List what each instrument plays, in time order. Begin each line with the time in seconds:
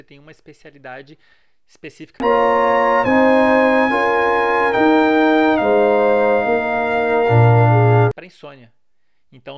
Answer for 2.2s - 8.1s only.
2.20 tuba A#3, trombone F4, horn C#5, trumpet A#5
3.04 tuba C4, trombone D#4, horn C5, trumpet G#5
3.89 tuba C#4, trombone F4, horn A#4
4.72 trombone D#4, tuba D#4, trumpet G5
5.57 tuba G#3, horn C5, trumpet F5
6.45 tuba A#3, horn A#4
7.27 tuba A#2, trombone D4
7.70 horn G#4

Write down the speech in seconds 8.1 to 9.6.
para insônia. Então,